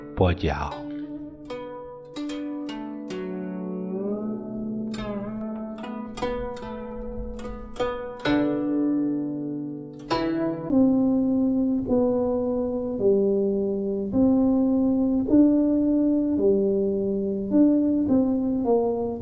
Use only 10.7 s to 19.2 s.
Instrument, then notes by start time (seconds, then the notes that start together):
tuba
10.70 C4
11.88 B3
12.98 G3
14.12 C4
15.29 D4
16.38 G3
17.50 D4
18.08 C4
18.64 A#3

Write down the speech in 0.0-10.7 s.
播讲。